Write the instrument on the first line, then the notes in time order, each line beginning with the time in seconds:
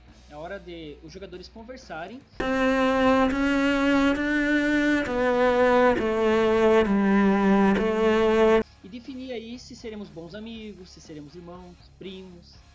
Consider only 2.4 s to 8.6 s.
cello
2.40 C4
3.30 C#4
4.15 D4
5.06 B3
5.98 A3
6.85 G3
7.77 A3